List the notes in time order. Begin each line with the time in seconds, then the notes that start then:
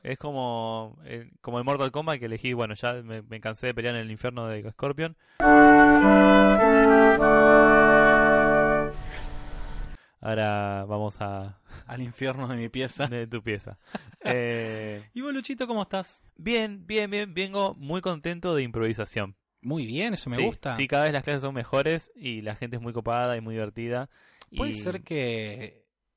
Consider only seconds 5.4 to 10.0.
5.40 D3 D4 F#4 F#5
6.00 G3 B4 E5
6.58 A3 C#4 A4
6.88 G4
7.14 D3 A3 D5
7.20 F#4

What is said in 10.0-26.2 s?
Ahora vamos a. Al infierno de mi pieza. de tu pieza. Eh, Y vos, Luchito, ¿cómo estás? bien, bien, bien. Vengo muy contento de improvisación. Muy bien, eso me sí, gusta. Sí, cada vez las clases son mejores y la gente es muy copada y muy divertida. ¿Puede y- ser que